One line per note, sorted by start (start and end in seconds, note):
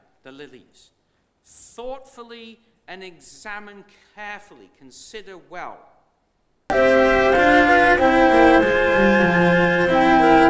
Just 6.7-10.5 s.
6.70 7.35 C4
6.70 7.33 G4
6.70 7.67 C5
6.70 7.31 E5
7.31 7.96 D4
7.31 7.99 F4
7.31 7.95 F5
7.67 7.99 B4
7.96 8.28 C4
7.96 8.62 E4
7.96 10.19 C5
7.96 8.59 G5
8.29 8.61 A#3
8.59 8.93 G#3
8.59 9.89 F4
8.59 9.86 G#5
8.94 9.22 G3
9.22 9.85 F3
9.85 10.48 C4
9.85 10.50 E4
9.92 10.50 G5
10.19 10.50 A#4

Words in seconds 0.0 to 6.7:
the lilies. Thoughtfully and examine carefully. Consider well.